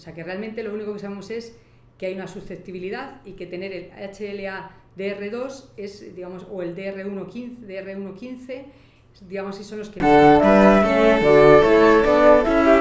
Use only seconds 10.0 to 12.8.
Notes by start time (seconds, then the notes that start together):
10.00 D3 D4 A4 F#5
10.39 G3 B4 E5
10.82 A3 C#4 A4
11.21 D3 F#4 D5
11.61 A3 E4 C#5
12.03 B3 D4 D5
12.42 C#4 E4 E5
12.63 G4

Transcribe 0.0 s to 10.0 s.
sea que realmente lo único que sabemos es que hay una susceptibilidad y que tener el HLA DR2 es, digamos, o el DR115, DR115 digamos, si son los que